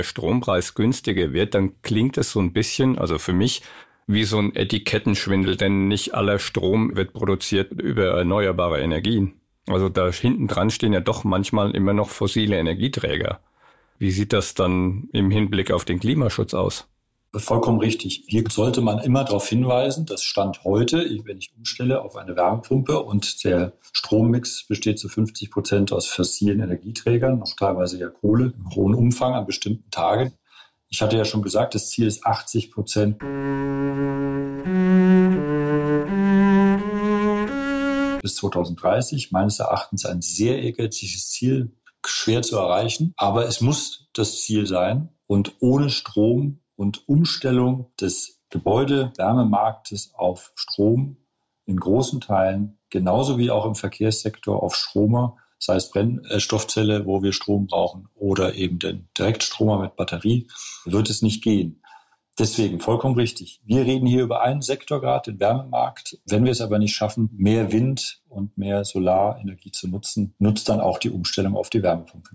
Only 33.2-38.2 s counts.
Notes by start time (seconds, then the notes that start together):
33.21 C#3
34.64 F#3
35.35 D3
36.07 G3
36.78 G#3
37.48 C#4